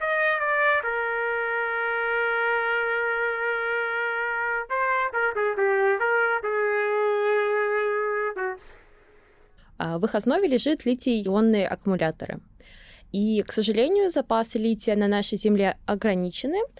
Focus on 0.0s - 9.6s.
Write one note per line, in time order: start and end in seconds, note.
0.00 0.39 D#5
0.39 0.82 D5
0.83 4.69 A#4
4.69 5.12 C5
5.13 5.34 A#4
5.35 5.57 G#4
5.57 5.99 G4
5.99 6.42 A#4
6.42 8.35 G#4
8.36 8.57 F#4